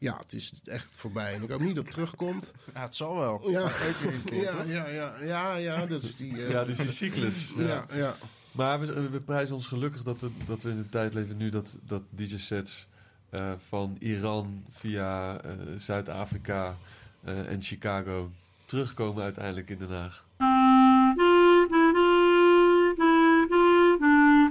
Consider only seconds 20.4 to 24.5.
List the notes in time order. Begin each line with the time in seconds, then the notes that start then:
20.40 C4
21.16 F4
21.69 E4
21.93 F4
22.96 E4
23.48 F4
23.98 D4